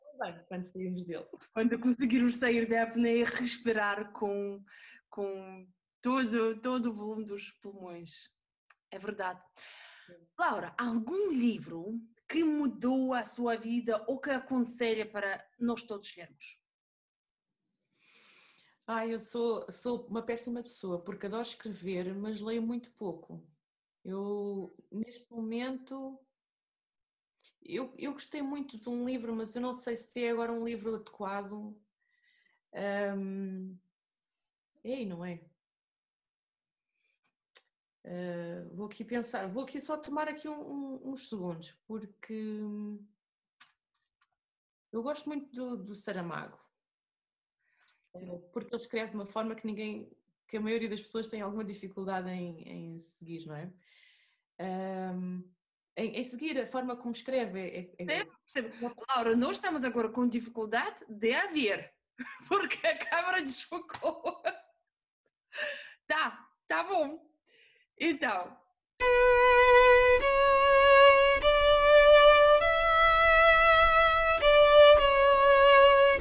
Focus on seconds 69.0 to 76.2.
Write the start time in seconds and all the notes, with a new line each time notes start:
69.00 B4
70.20 C#5
71.42 D5
72.60 E5
74.41 D5
74.98 C#5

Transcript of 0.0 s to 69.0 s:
bem quando saímos dele. Quando conseguirmos sair da apneia e respirar com, com todo, todo o volume dos pulmões. É verdade. Laura, algum livro que mudou a sua vida ou que aconselha para nós todos lermos? Ah, eu sou, sou uma péssima pessoa porque adoro escrever, mas leio muito pouco. Eu, neste momento, eu, eu gostei muito de um livro, mas eu não sei se é agora um livro adequado. Um, Ei, não é? Uh, vou aqui pensar, vou aqui só tomar aqui um, um, uns segundos, porque hum, eu gosto muito do, do Saramago, porque ele escreve de uma forma que ninguém, que a maioria das pessoas tem alguma dificuldade em, em seguir, não é? Um, em, em, seguir a forma como escreve. É, é... Percebe, Laura, nós estamos agora com dificuldade de haver, porque a câmara desfocou. Tá, tá bom. Então.